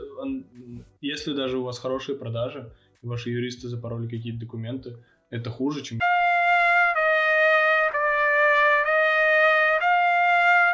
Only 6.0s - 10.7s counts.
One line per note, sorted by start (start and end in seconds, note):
6.00 6.95 F5
6.95 7.90 D#5
7.93 8.84 D5
8.84 9.80 D#5
9.80 10.73 F5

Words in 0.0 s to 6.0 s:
он- если даже у вас хорошие продажи, и ваши юристы запороли какие-то документы, это хуже, чем